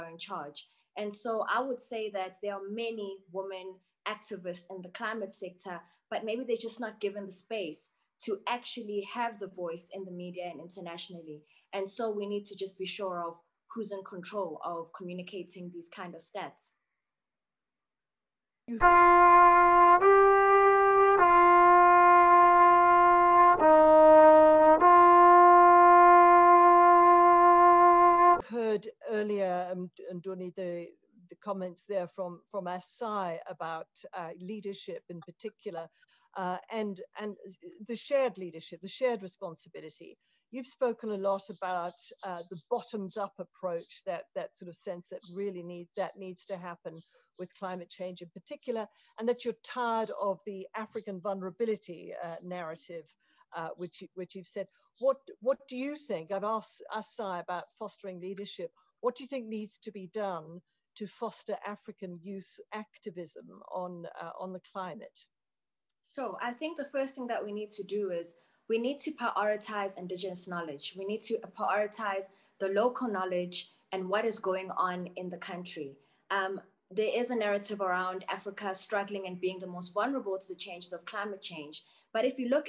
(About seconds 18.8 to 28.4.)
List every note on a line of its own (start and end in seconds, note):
18.81 20.01 F4
20.01 21.18 G4
21.18 23.58 F4
23.60 24.79 D#4
24.79 28.39 F4